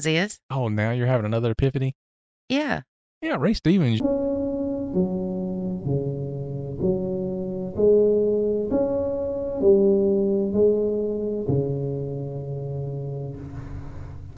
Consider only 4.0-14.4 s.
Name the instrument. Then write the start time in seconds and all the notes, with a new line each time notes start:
tuba
4.00 C#4
4.93 F#3
5.85 C#3
6.81 F#3
7.76 G#3
8.70 C#4
9.60 G3
10.53 G#3
11.48 C#3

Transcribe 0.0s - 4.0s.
is. Oh, now you're having another epiphany. Yeah. Yeah, Ray Stevens.